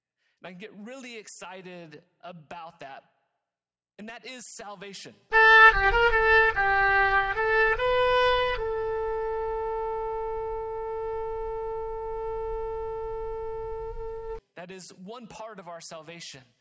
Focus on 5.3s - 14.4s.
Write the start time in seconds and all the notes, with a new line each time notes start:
5.32 A4
5.72 G4
5.91 A#4
6.11 A4
6.55 G4
7.35 A4
7.77 B4
8.58 A4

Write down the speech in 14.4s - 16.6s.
That is one part of our salvation.